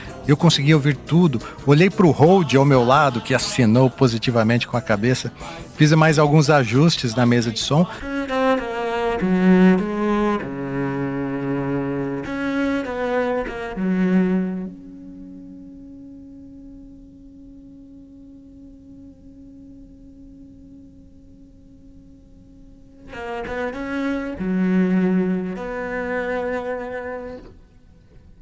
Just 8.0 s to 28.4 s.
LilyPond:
\new Staff \with { instrumentName = "cello" } { \time 4/4 \tempo 4 = 99 cis'8 c'8 ais4 fis4 gis4 | cis2. cis'4 | b4 ais8 fis4. cis'4~ | cis'1~ |
cis'1~ | cis'1~ | cis'4 ais8 b8 cis'4 fis4~ | fis4 b2. | }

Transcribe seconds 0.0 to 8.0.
Eu consegui ouvir tudo. Olhei para o Hold ao meu lado, que acenou positivamente com a cabeça. Fiz mais alguns ajustes na mesa de som.